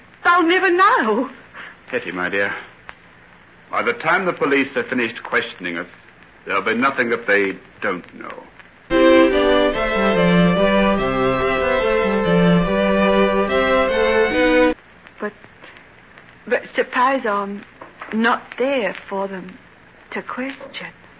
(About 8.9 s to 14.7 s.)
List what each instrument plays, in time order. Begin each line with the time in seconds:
8.90 cello C4, viola E4, violin G4 C5
9.30 cello B3, viola D4, violin D5
9.71 cello A3, viola A4, violin C5 E5
9.95 cello G3
10.15 cello F3, violin D5
10.55 cello G3, viola G4, violin B4
10.96 cello C3, violin C5 E5
11.41 cello C4
11.61 cello B3
11.79 cello A3, viola A4
12.03 cello G3
12.24 cello F3, violin D5
12.64 cello G3, viola G4, violin B4
13.47 cello C4, violin C5 E5
13.88 cello A3, viola A4, violin F#5
14.31 cello B3, viola D#4, violin B4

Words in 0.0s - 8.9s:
they'll never know. Hetty, my dear, by the time the police have finished questioning us, there'll be nothing that they don't know.